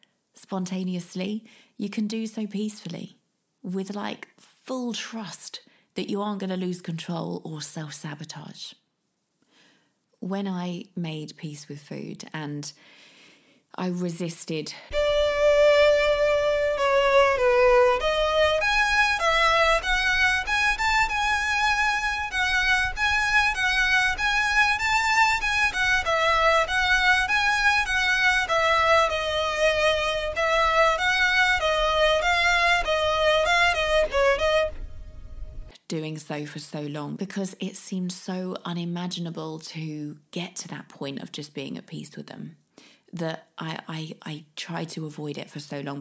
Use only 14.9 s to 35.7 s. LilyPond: \new Staff \with { instrumentName = "violin" } { \time 4/4 \tempo 4 = 97 d''2. cis''4 | b'4 dis''4 gis''4 e''4 | fis''4 gis''8 a''8 gis''2 | fis''4 gis''4 fis''4 gis''4 |
a''4 gis''8 fis''8 e''4 fis''4 | gis''4 fis''4 e''4 dis''4~ | dis''4 e''4 fis''4 dis''4 | f''4 dis''4 f''8 dis''8 cis''8 dis''8 | }